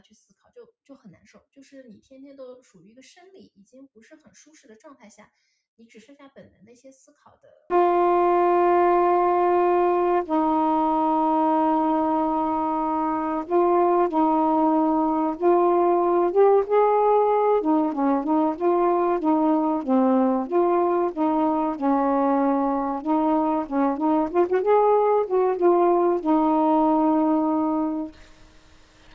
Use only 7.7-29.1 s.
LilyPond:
\new Staff \with { instrumentName = "saxophone" } { \time 4/4 \tempo 4 = 94 f'1 | dis'1~ | dis'4 f'4 dis'2 | f'4. g'8 gis'4. dis'8 |
cis'8 dis'8 f'4 dis'4 c'4 | f'4 dis'4 cis'2 | dis'4 cis'8 dis'8 f'16 fis'16 gis'4 fis'8 | f'4 dis'2. | }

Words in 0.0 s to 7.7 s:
法去思考，就就很难受。就是你天天都属于一个生理已经不是很舒适的状态下，你只剩下本能的一些思考的